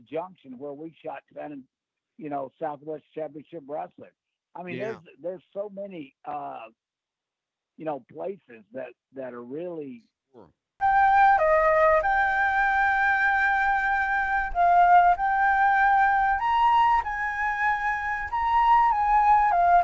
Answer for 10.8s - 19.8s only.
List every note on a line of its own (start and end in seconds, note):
10.80 11.38 G5
11.38 12.00 D#5
12.02 14.52 G5
14.53 15.16 F5
15.16 16.39 G5
16.39 17.01 A#5
17.04 18.29 G#5
18.31 18.91 A#5
18.91 19.51 G#5
19.51 19.83 F5